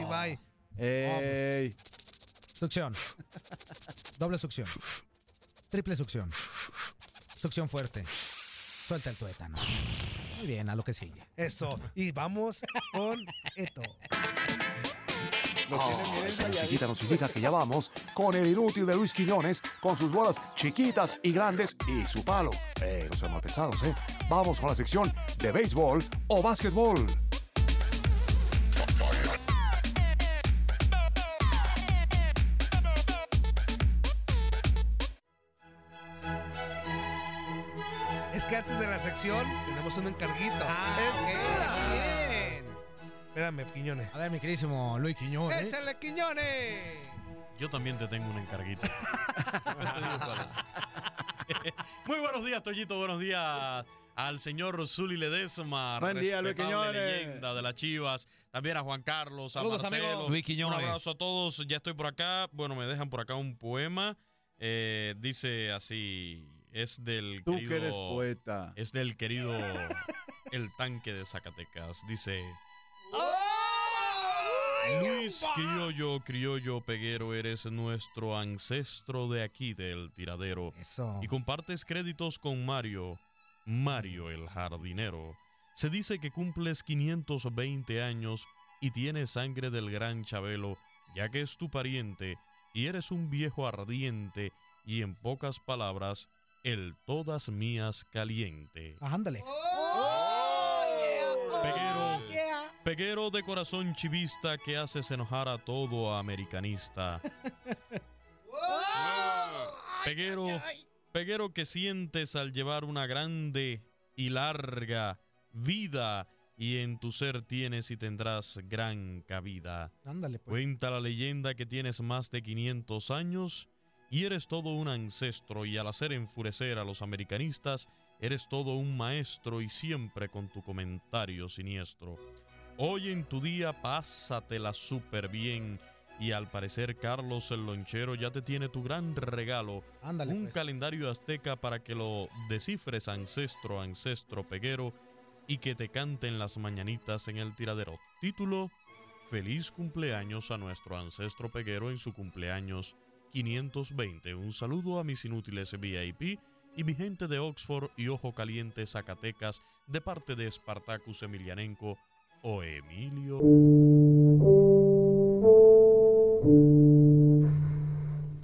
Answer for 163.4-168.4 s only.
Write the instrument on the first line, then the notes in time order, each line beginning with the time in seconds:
tuba
163.40 D3
164.43 G3
165.41 A3
166.43 D3